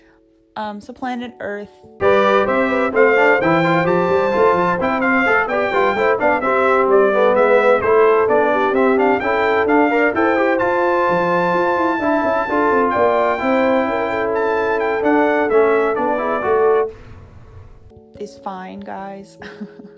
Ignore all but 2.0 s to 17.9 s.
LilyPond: <<
  \new Staff \with { instrumentName = "trumpet" } { \time 4/4 \tempo 4 = 129 d''4 e''4 f''4 g''4 | a''2 g''8 f''4 g''8~ | g''4 f''8 e''4 d''4 e''8~ | e''8 c''4 d''4 e''8 f''8 g''8~ |
g''8 f''4 g''4 a''4.~ | a''2.~ a''8 g''8~ | g''2~ g''8 a''4 g''8 | fis''4 e''4 d''2 | }
  \new Staff \with { instrumentName = "horn" } { \time 4/4 b'4 c''8 b'8 c''2~ | c''2.~ c''8 d''8 | b'8 c''8 d''8 g'4. a'8 b'8~ | b'8 a'4. g'4. a'8~ |
a'4 d''8 c''2~ c''8~ | c''4. e''4 a'4 d''8~ | d''8 c''4 ais'8 a'2~ | a'2~ a'8 gis'8 a'4 | }
  \new Staff \with { instrumentName = "trombone" } { \time 4/4 g'2 c'8 d'8 e'8 f'8 | g'4 f'4 e'8 c'8 a'8 g'8 | f'8 e'8 d'8 c'4. b4~ | b8 e'4 d'4 c'8 d'8 e'8~ |
e'8 d'8 ais'8 a'8 g'8 f'4.~ | f'4. e'4 f'4.~ | f'8 e'2.~ e'8 | d'4 cis'4 d'8 e'8 fis'4 | }
  \new Staff \with { instrumentName = "tuba" } { \time 4/4 g4 c'4 a4 e4 | f8 g8 a8 f8 c'4 a8 b8 | g8 a8 b8 c'4 g4 gis8~ | gis8 a4 b4 c'4 cis'8~ |
cis'8 d'4 e'4 f'4 f8~ | f8 f'8 e'8 d'8 cis'8 d'8 c'8 ais8~ | ais8 c'4 cis'2~ cis'8 | d'4 a4 b4 a4 | }
>>